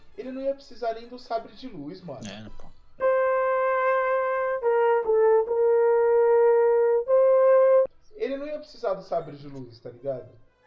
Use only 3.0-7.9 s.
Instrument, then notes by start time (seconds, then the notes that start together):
horn
3.00 C5
4.62 A#4
5.05 A4
5.47 A#4
7.06 C5